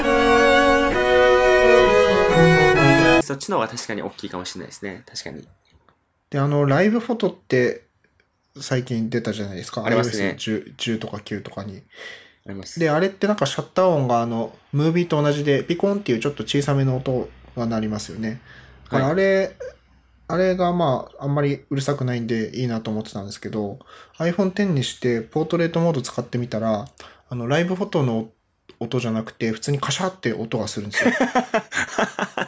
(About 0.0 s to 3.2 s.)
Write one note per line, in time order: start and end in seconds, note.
0.00 0.93 A#3
0.00 0.92 C#4
0.00 0.92 C#5
0.00 0.93 F#5
0.92 1.61 B3
0.92 1.85 F#4
0.92 2.74 B4
0.92 2.29 D#5
1.61 1.84 A#3
1.85 2.08 G#3
1.85 2.32 G#4
2.08 2.31 F#3
2.29 2.54 E3
2.29 2.76 F#4
2.29 2.75 F#5
2.54 2.76 D#3
2.74 2.99 C#3
2.74 3.21 E4
2.74 2.97 E5
2.74 3.21 G#5
3.01 3.21 B3
3.01 3.21 D#5